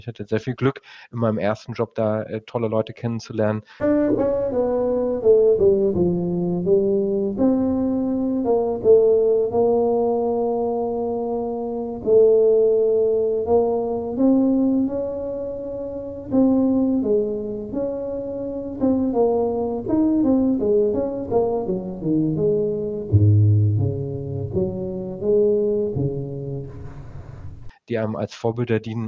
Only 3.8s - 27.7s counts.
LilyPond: \new Staff \with { instrumentName = "tuba" } { \time 4/4 \tempo 4 = 84 d'8 cis'8 b4 a8 g8 f4 | g4 c'4. ais8 a4 | ais2.~ ais8 a8~ | a4. ais4 c'4 cis'8~ |
cis'4. c'4 gis4 cis'8~ | cis'4 c'8 ais4 dis'8 c'8 gis8 | cis'8 ais8 fis8 dis8 gis4 gis,4 | cis4 fis4 gis4 cis4 | }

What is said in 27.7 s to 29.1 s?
die einem als Vorbilder dienen.